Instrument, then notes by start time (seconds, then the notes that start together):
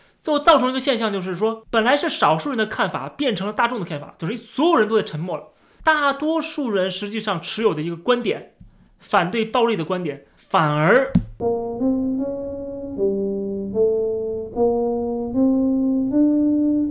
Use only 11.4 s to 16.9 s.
tuba
11.40 A#3
11.79 C4
12.18 C#4
12.97 G3
13.73 A3
14.55 A#3
15.34 C4
16.10 D4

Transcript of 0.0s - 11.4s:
最后造成一个现象，就是说，本来是少数人的看法变成了大众的看法，等于所有人都在沉默了。大多数人实际上持有的一个观点，反对暴力的观点，反而